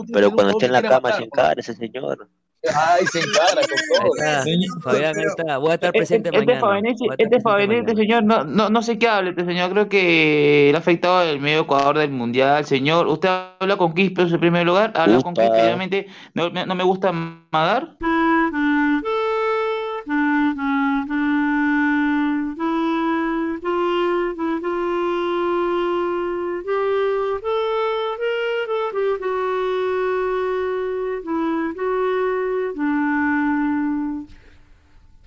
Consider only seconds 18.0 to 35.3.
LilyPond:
\new Staff \with { instrumentName = "clarinet" } { \time 4/4 \tempo 4 = 118 e'4 d'4 a'2 | d'4 cis'4 d'2~ | d'4 e'2 f'4~ | f'8 e'8 f'2.~ |
f'4 g'4. a'4. | ais'4 a'8 g'8 fis'2~ | fis'2 e'4 fis'4~ | fis'4 d'2. | }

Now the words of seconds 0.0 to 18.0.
pero cuando esté en la cama se encara ese señor. Ay, se encara con todo. Fabián, voy a estar presente este, mañana. Este Fabián, este señor, no, no, no sé qué hable este señor. Creo que le ha afectado el medio Ecuador del Mundial. Señor, usted habla con Quispe en primer lugar. Habla con Quispe, obviamente no, no me gusta Magar.